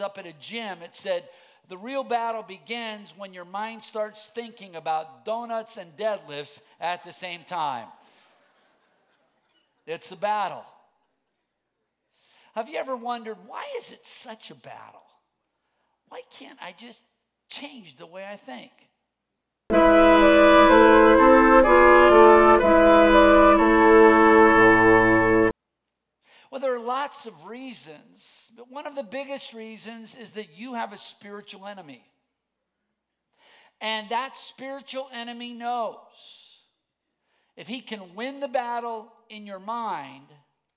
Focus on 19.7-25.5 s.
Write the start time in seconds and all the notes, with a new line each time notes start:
19.70 G#3 E4 B4 E5
20.20 D5
20.68 A3 C5
21.17 C4 A4
21.63 B3 F4 G#4 D5
22.09 A3 A4
22.58 G#3 E4 B4 E5
23.12 D5
23.57 A3 A4 C#5
24.54 A2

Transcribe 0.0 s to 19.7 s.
up at a gym. It said, The real battle begins when your mind starts thinking about donuts and deadlifts at the same time. It's a battle. Have you ever wondered why is it such a battle? Why can't I just change the way I think?